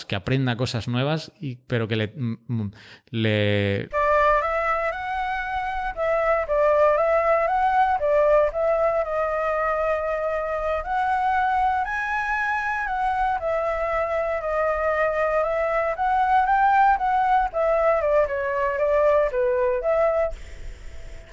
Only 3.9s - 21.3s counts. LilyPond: \new Staff \with { instrumentName = "flute" } { \time 4/4 \tempo 4 = 117 d''4 e''4 fis''2 | e''4 d''4 e''4 fis''4 | d''4 e''4 dis''2~ | dis''4. fis''2 gis''8~ |
gis''4. fis''4 e''4.~ | e''8 dis''2 e''4 fis''8~ | fis''8 g''4 fis''4 e''4 d''8 | cis''4 d''4 b'4 e''4 | }